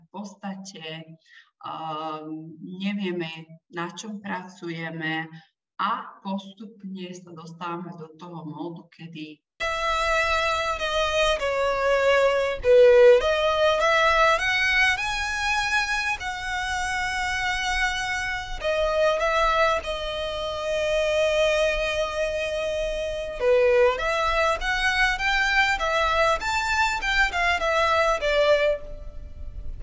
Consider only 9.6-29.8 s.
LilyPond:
\new Staff \with { instrumentName = "violin" } { \time 4/4 \tempo 4 = 100 e''2 dis''4 cis''4~ | cis''4 b'4 dis''4 e''4 | fis''4 gis''2 fis''4~ | fis''2. dis''4 |
e''4 dis''2.~ | dis''2. b'4 | e''4 fis''4 g''4 e''4 | a''4 g''8 f''8 e''4 d''4 | }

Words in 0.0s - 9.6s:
v podstate, um, nevieme, na čom pracujeme a postupne sa dostávame do toho módu, kedy